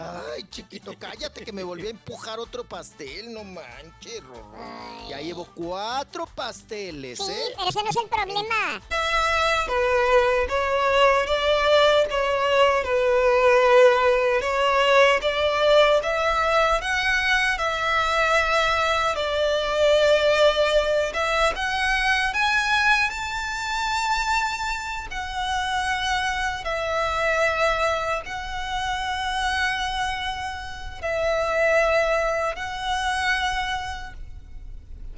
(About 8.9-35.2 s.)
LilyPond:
\new Staff \with { instrumentName = "violin" } { \time 4/4 \tempo 4 = 76 e''4 b'4 cis''4 d''4 | cis''4 b'2 cis''4 | d''4 e''4 fis''4 e''4~ | e''4 d''2~ d''8 e''8 |
fis''4 gis''4 a''2~ | a''8 fis''2 e''4.~ | e''8 fis''2.~ fis''8 | e''2 fis''2 | }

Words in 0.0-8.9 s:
Ay, chiquito, cállate que me volví a empujar otro pastel, no manches. Ya llevo cuatro pasteles, Sí, ¿eh? pero ese no es el problema.